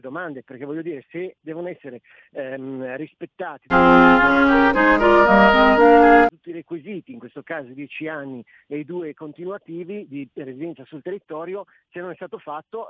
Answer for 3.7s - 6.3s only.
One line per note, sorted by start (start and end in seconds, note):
3.70 4.19 F3
3.70 4.20 C4
3.70 4.46 F4
3.70 4.47 G#4
4.20 4.73 C#3
4.20 4.72 C#4
4.47 4.73 G4
4.47 4.73 A#4
4.73 5.27 G#3
4.73 4.99 D#4
4.73 4.99 G#4
4.73 4.99 C5
4.99 5.25 F4
4.99 6.01 A#4
4.99 5.26 D5
5.25 5.51 G3
5.25 5.50 A#3
5.25 5.78 D#5
5.51 5.76 G#3
5.51 5.76 C4
5.76 6.28 A#3
5.76 6.28 D4
5.76 6.29 F5
6.01 6.26 G#4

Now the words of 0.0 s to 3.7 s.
domande, perché voglio dire se devono essere ehm, rispettati